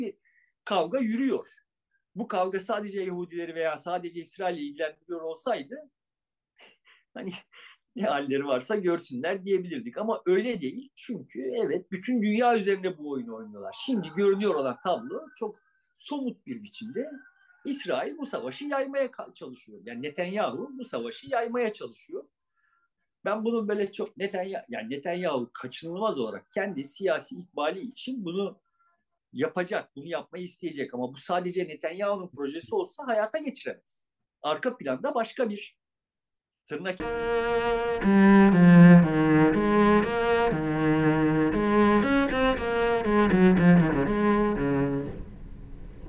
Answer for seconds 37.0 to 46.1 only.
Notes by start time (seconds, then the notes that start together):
37.00 A#3
38.03 G3
38.52 F3
39.02 D#3
39.53 G#3
40.03 A#3
40.51 D#3
41.52 G#3
42.03 C#4
42.31 C4
42.57 A#3
43.04 G#3
43.31 F#3
43.58 F3
43.80 D#3
43.94 C#3
44.06 G#3
44.55 C#3